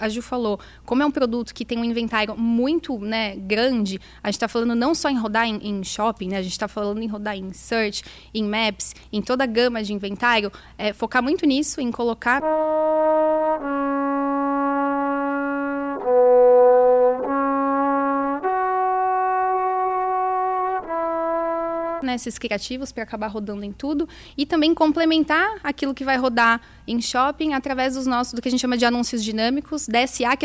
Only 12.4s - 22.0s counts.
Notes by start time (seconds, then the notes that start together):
12.40 D#4
13.59 C#4
16.03 B3
17.24 C#4
18.42 F#4
20.83 E4